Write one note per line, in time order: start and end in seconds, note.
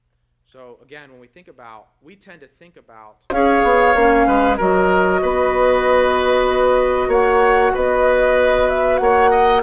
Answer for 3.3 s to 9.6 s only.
3.30 3.62 C#4
3.30 3.95 G#4
3.30 4.27 C#5
3.30 4.57 F5
3.63 3.94 B3
3.94 4.26 A#3
3.94 4.56 C#4
4.27 4.58 G#3
4.27 4.57 B4
4.56 5.22 F#3
4.56 9.62 F#4
4.56 5.20 A#4
4.56 7.11 D#5
5.22 7.07 B3
5.22 7.08 B4
7.07 7.71 A#3
7.07 7.71 C#5
7.07 7.74 F#5
7.74 9.00 B3
7.74 9.00 B4
7.74 8.69 D#5
8.69 8.97 E5
8.97 9.62 A#3
8.97 9.30 C#5
8.97 9.60 F#5
9.30 9.62 D#5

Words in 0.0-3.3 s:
So again, when we think about, we tend to think about